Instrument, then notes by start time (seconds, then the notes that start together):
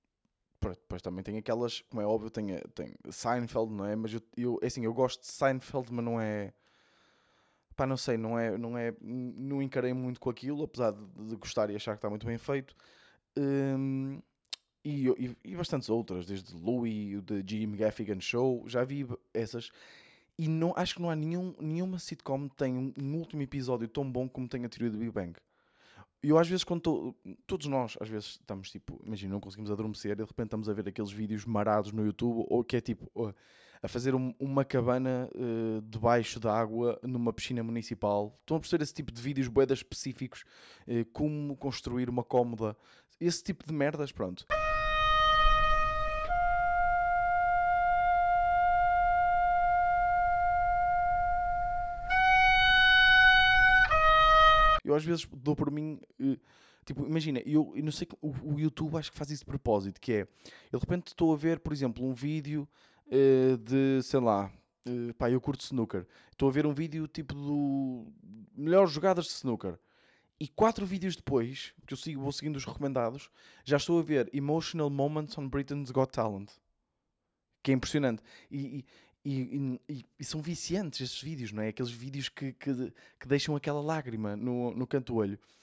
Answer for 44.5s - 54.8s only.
oboe
44.50 D#5
46.28 F5
52.09 F#5
53.89 D#5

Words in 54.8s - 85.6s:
Eu às vezes dou por mim, uh, tipo, imagina, eu, eu não sei, o, o, YouTube acho que faz isso de propósito, que é, eu de repente estou a ver, por exemplo, um vídeo de, sei lá, Uh, pá, eu curto snooker. Estou a ver um vídeo tipo do melhores jogadas de snooker. E quatro vídeos depois, que eu sigo, vou seguindo os recomendados, já estou a ver Emotional Moments on Britain's Got Talent. Que é impressionante. E, e, e, e são viciantes esses vídeos, não é? Aqueles vídeos que, que, que, deixam aquela lágrima no, no canto do olho.